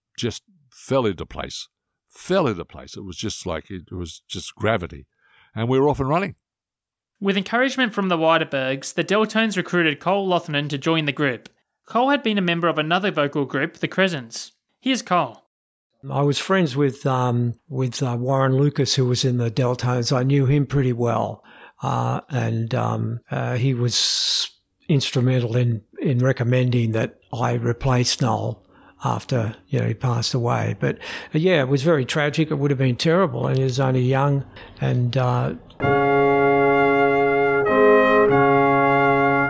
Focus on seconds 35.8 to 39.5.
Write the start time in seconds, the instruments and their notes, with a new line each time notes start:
35.80 tuba C#3, trombone C#4, horn G#4, trumpet F5
37.65 tuba G#3, trombone C4, trumpet D#5
38.28 tuba C#3, trombone C#4, trumpet F5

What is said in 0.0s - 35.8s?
just fell into place. Fell into place. It was just like it was just gravity, and we were off and running. With encouragement from the Widerbergs, the Delltones recruited Col Loughnan to join the group. Col had been a member of another vocal group, the Crescents. Here's Col. I was friends with um, with uh, Warren Lucas, who was in the Delltones. I knew him pretty well, uh, and um, uh, he was instrumental in in recommending that I replace Noel after you know he passed away. But uh, yeah, it was very tragic. It would have been terrible, and he was only young and uh,